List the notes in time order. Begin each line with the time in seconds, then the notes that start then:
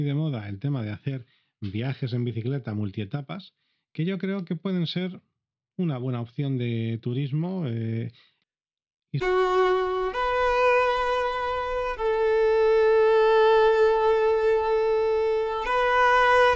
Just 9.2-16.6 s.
9.20 F#4
10.13 B4
11.97 A4
15.65 B4